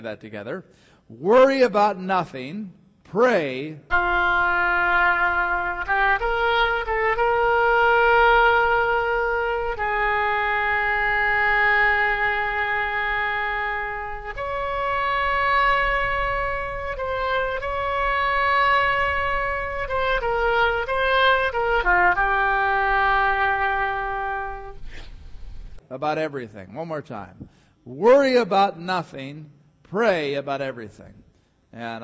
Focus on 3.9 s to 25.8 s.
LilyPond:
\new Staff \with { instrumentName = "oboe" } { \time 4/4 \tempo 4 = 92 f'2. g'8 ais'8~ | ais'8 a'8 ais'2.~ | ais'4 gis'2.~ | gis'1 |
cis''1 | c''4 cis''2.~ | cis''8 c''8 ais'4 c''4 ais'8 f'8 | g'1 | }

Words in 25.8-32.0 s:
about everything. One more time. Worry about nothing. Pray about everything. And